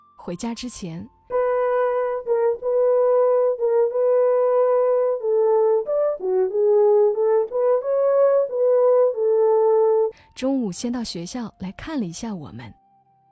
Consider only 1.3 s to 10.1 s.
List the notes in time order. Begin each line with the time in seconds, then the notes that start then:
1.30 B4
2.26 A#4
2.62 B4
3.59 A#4
3.91 B4
5.20 A4
5.85 D5
6.19 F#4
6.50 G#4
7.14 A4
7.50 B4
7.81 C#5
8.49 B4
9.13 A4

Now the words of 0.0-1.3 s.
回家之前，